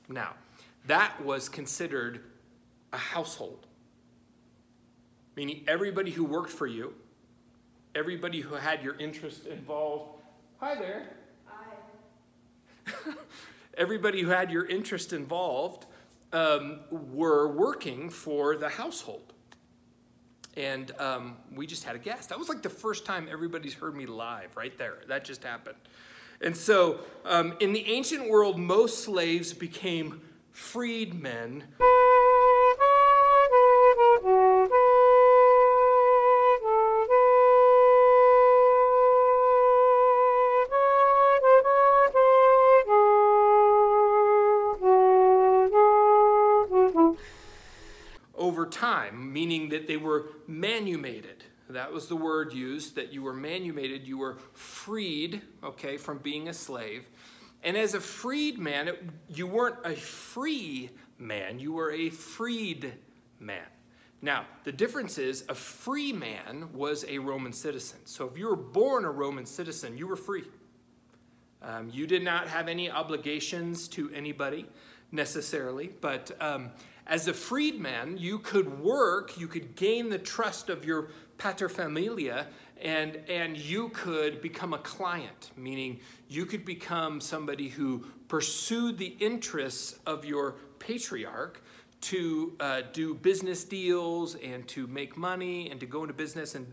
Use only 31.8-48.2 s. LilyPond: \new Staff \with { instrumentName = "saxophone" } { \time 4/4 \tempo 4 = 125 b'2 cis''4. b'8~ | b'8 ais'8 fis'4 b'2~ | b'2 a'4 b'4~ | b'1~ |
b'2~ b'8 cis''4. | c''8 cis''4 c''4. gis'4~ | gis'2. fis'4~ | fis'4 gis'2 fis'8 e'8 | }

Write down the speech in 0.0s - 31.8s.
Now, that was considered a household, meaning everybody who worked for you, everybody who had your interest involved. Hi there. Hi. everybody who had your interest involved um, were working for the household. And um, we just had a guest. That was like the first time everybody's heard me live right there. That just happened. And so um, in the ancient world, most slaves became freedmen